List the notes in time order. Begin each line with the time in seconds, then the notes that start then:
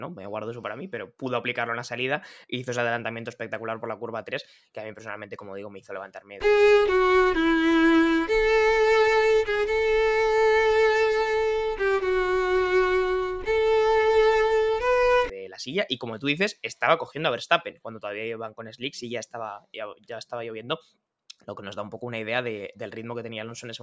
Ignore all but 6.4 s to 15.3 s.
6.42 G#4
6.88 F#4
7.34 E4
8.28 A4
9.45 G#4
9.66 A4
11.78 G4
12.01 F#4
13.45 A4
14.80 B4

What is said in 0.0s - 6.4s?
no, me guardo eso para mí, pero pudo aplicarlo en la salida y hizo ese adelantamiento espectacular por la curva 3 que a mí personalmente, como digo, me hizo levantarme